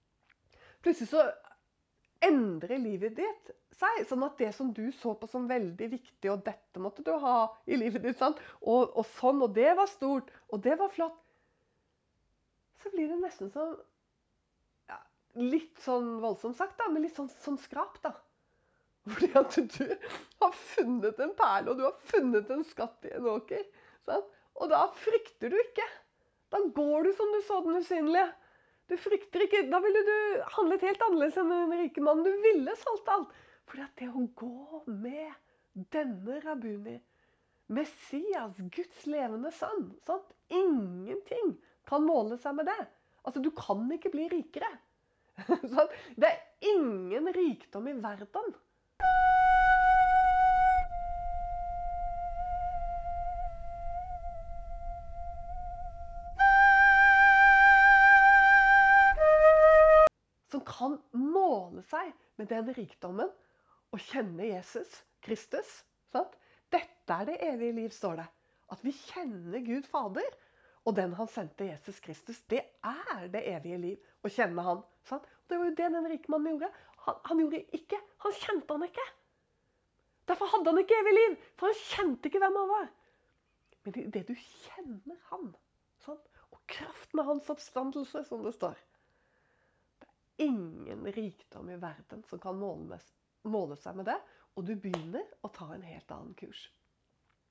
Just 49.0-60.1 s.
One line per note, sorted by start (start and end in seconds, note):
49.00 50.84 F#5
50.84 56.37 F5
56.37 59.14 G5
59.17 60.07 D#5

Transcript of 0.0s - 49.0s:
Plutselig så endrer livet ditt seg. Sånn at det som du så på som veldig viktig, og dette måtte du ha i livet ditt? Og, og sånn, og det var stort, og det var flott Så blir det nesten sånn ja, Litt sånn voldsomt sagt, da, men litt sånn som skrap, da. Fordi at du har funnet en perle, og du har funnet en skatt i en åker. Sant? Og da frykter du ikke. Da går du som du så den usynlige. Du frykter ikke Da ville du handlet helt annerledes enn den rike mannen. Du ville solgt alt. Fordi at det å gå med denne rabbuni, Messias, Guds levende sønn sant? Ingenting kan måle seg med det. Altså, du kan ikke bli rikere. det er ingen rikdom i verden